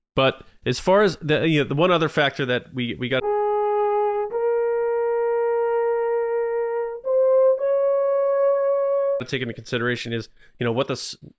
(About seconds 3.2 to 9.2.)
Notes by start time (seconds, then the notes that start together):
3.21 G#4
4.30 A#4
7.04 C5
7.57 C#5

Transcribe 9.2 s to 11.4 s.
to take into consideration is you know what the s-